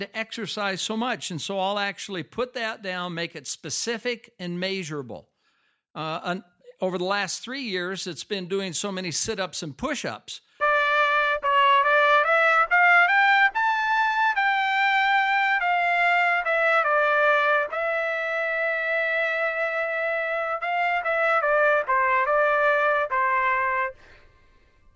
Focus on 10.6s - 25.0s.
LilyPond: \new Staff \with { instrumentName = "trumpet" } { \time 4/4 \tempo 4 = 144 d''2 cis''4 d''4 | e''4 f''4 g''4 a''4~ | a''4 g''2. | f''2 e''4 d''4~ |
d''4 e''2.~ | e''1 | f''4 e''4 d''4 c''4 | d''2 c''2 | }